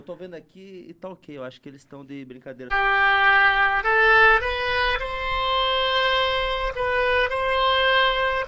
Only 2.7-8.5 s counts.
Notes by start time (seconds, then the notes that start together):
2.70 G4
3.83 A4
4.40 B4
4.99 C5
6.75 B4
7.29 C5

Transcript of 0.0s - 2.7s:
tô vendo aqui e tá ok. Eu acho que eles estão de brincadeira